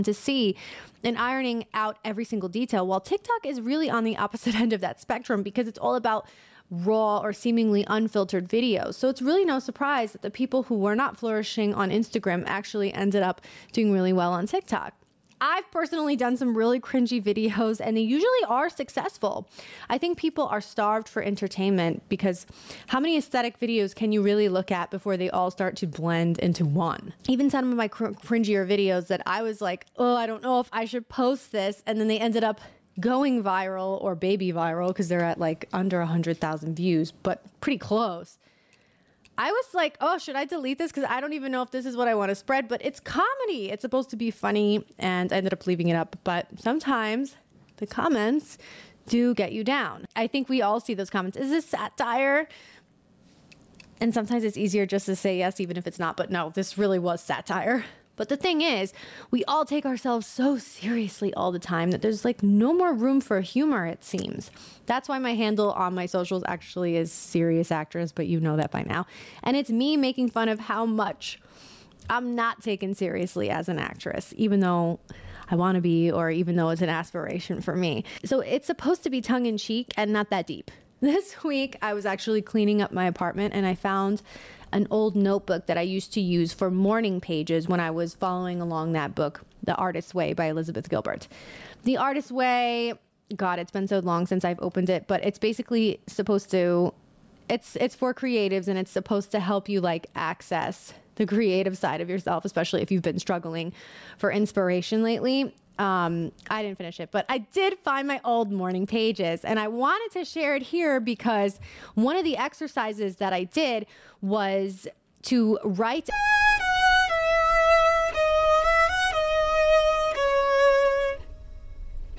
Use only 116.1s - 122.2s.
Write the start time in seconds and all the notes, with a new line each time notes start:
116.10 G#5
116.59 F#5
117.09 E5
118.13 D#5
118.63 E5
118.89 F#5
119.12 D#5
120.15 C#5